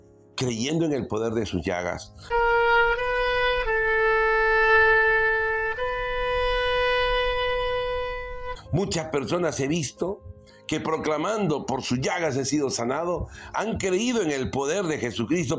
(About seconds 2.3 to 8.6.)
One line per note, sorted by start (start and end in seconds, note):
2.30 2.97 A#4
2.97 3.65 B4
3.65 5.75 A4
5.77 8.55 B4